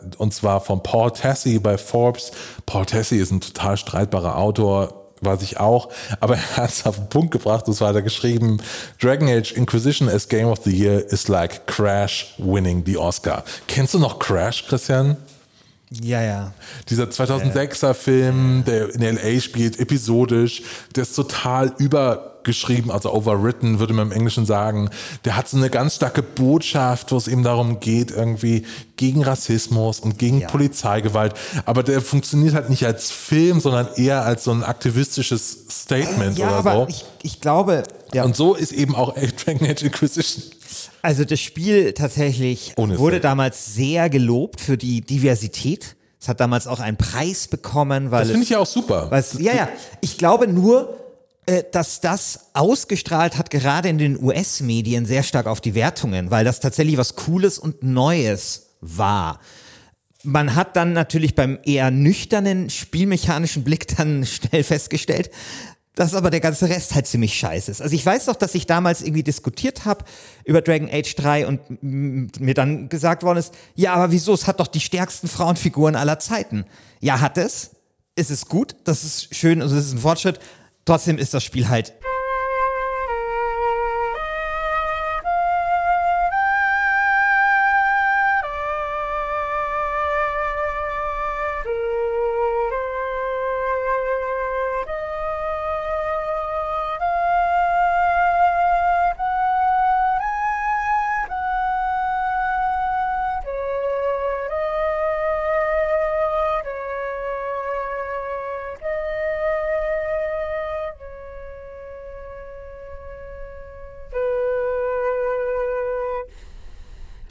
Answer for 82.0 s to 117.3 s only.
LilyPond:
\new Staff \with { instrumentName = "flute" } { \time 4/4 \tempo 4 = 56 c''4 ais'4 dis''4 f''4 | g''2 d''2~ | d''4 ais'4 c''2 | dis''2 f''2 |
fis''4 gis''4 fis''2 | cis''4 dis''2 cis''4~ | cis''4 dis''2 cis''4~ | cis''2 b'2 | }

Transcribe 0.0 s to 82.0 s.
und zwar von Paul Tassi bei Forbes. Paul Tassi ist ein total streitbarer Autor, weiß ich auch, aber er hat es auf den Punkt gebracht, und zwar hat er geschrieben, Dragon Age Inquisition as Game of the Year is like Crash winning the Oscar. Kennst du noch Crash, Christian? Ja, ja. Dieser 2006er Film, der in LA spielt, episodisch, der ist total über geschrieben, also overwritten, würde man im Englischen sagen. Der hat so eine ganz starke Botschaft, wo es eben darum geht, irgendwie gegen Rassismus und gegen Ja. Polizeigewalt. Aber der funktioniert halt nicht als Film, sondern eher als so ein aktivistisches Statement Ja, oder aber so. ich, ich glaube, ja, und so ist eben auch Dragon Age Inquisition. also das Spiel tatsächlich Ohne wurde Fake. damals sehr gelobt für die Diversität. Es hat damals auch einen Preis bekommen, weil Das finde ich ja auch super. Ja, ja. Ich glaube nur, dass das ausgestrahlt hat, gerade in den US-Medien, sehr stark auf die Wertungen, weil das tatsächlich was Cooles und Neues war. Man hat dann natürlich beim eher nüchternen spielmechanischen Blick dann schnell festgestellt, dass aber der ganze Rest halt ziemlich scheiße ist. Also ich weiß noch, dass ich damals irgendwie diskutiert habe über Dragon Age 3 und mir dann gesagt worden ist, ja, aber wieso, es hat doch die stärksten Frauenfiguren aller Zeiten. Ja, hat es. Es ist gut, das ist schön, also es ist ein Fortschritt. Trotzdem ist das Spiel halt